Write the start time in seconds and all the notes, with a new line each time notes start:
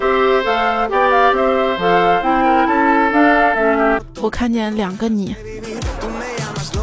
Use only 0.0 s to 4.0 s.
0.00 C4 G4 C5 E5
0.42 A3 A4 F5
0.87 B3 G4 D5 G5
1.11 F5
1.31 C4 C5 E5
1.77 F3 A4 F5
2.21 C4 E4 G5
2.44 A#4
2.66 C#4 A4 A5
3.11 D4 F5
3.54 A3 C#4 E5
3.77 G4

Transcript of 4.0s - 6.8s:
我看见两个你。